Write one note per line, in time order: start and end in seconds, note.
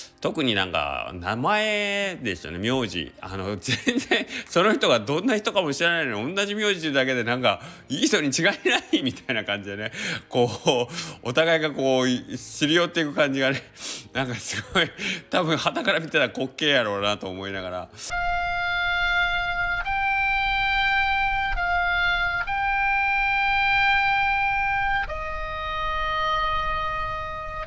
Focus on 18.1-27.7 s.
18.10 19.84 F5
19.84 21.56 G5
21.56 22.43 F5
22.46 25.07 G5
25.08 27.67 D#5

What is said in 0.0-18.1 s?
特になんか名前ですよね。名字。あの全然その人がどんな人かも知らないのに同じ名字だけでなんかいい人に違いないみたいな感じでね。こうお互いがこう知り寄っていく感じがねなんかすごい多分はたから見てたら滑稽やろうなと思いながら